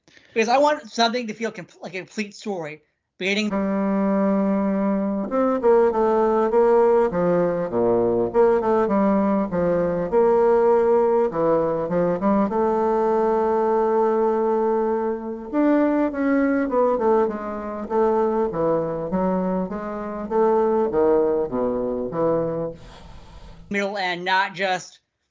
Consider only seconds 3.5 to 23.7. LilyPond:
\new Staff \with { instrumentName = "bassoon" } { \time 4/4 \tempo 4 = 100 g2. c'8 ais8 | a4 ais4 f4 ais,4 | ais8 a8 g4 f4 ais4~ | ais4 e4 f8 g8 a4~ |
a1 | d'4 cis'4 b8 a8 gis4 | a4 e4 fis4 gis4 | a4 dis4 b,4 e4 | }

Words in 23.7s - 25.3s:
middle, end, not just